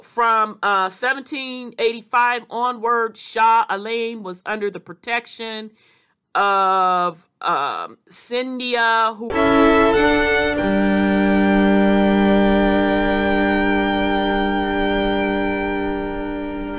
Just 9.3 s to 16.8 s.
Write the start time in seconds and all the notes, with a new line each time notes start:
9.30 C#4 E4 A4 E5
9.92 D4 F#5
10.54 G3 A#4 G5